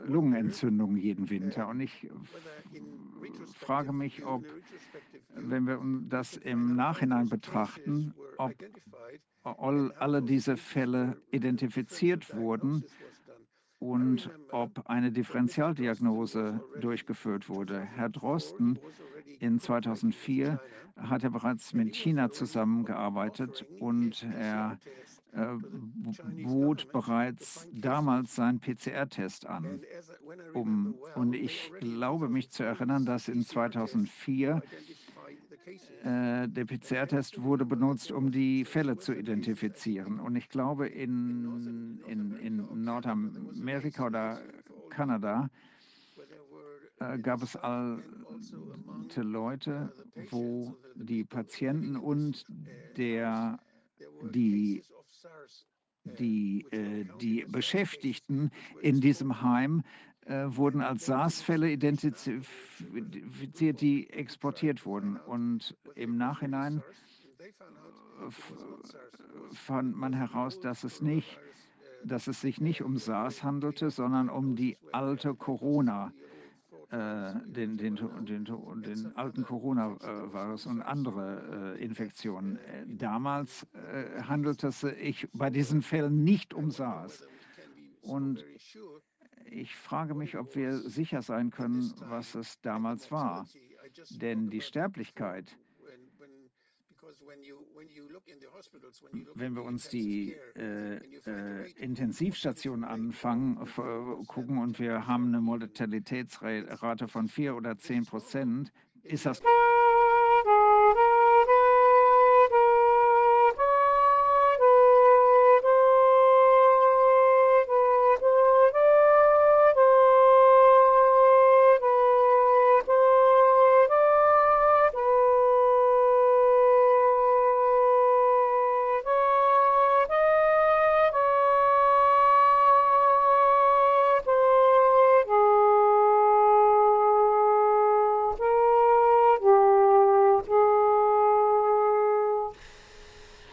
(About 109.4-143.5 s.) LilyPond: \new Staff \with { instrumentName = "saxophone" } { \time 4/4 \tempo 4 = 58 ais'4 gis'8 ais'8 b'4 ais'4 | cis''4 b'4 c''2 | b'8 c''8 d''4 c''2 | b'4 c''4 d''4 b'4~ |
b'2. cis''4 | dis''4 cis''2. | c''4 gis'2. | ais'4 g'4 gis'2 | }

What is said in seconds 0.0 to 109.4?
Lungenentzündungen jeden Winter. Und ich frage mich, ob, wenn wir das im Nachhinein betrachten, ob all, alle diese Fälle identifiziert wurden und ob eine Differentialdiagnose durchgeführt wurde. Herr Drosten in 2004 hat er bereits mit China zusammengearbeitet und er bot bereits damals seinen PCR-Test an. Um, und ich glaube mich zu erinnern, dass in 2004 äh, der PCR-Test wurde benutzt, um die Fälle zu identifizieren. Und ich glaube, in, in, in Nordamerika oder Kanada äh, gab es alte Leute, wo die Patienten und der, die die, äh, die Beschäftigten in diesem Heim äh, wurden als SARS-Fälle identifiziert, die exportiert wurden. Und im Nachhinein fand man heraus, dass es nicht, dass es sich nicht um SARS handelte, sondern um die alte Corona. Äh, den, den, den, den, alten Coronavirus und andere äh, Infektionen. Äh, damals handelte es sich bei diesen Fällen nicht um SARS. Und ich frage mich, ob wir sicher sein können, was es damals war. Denn die Sterblichkeit, wenn wir uns die äh, äh, Intensivstationen anfangen, gucken und wir haben eine Mortalitätsrate von 4 oder 10 Prozent, ist das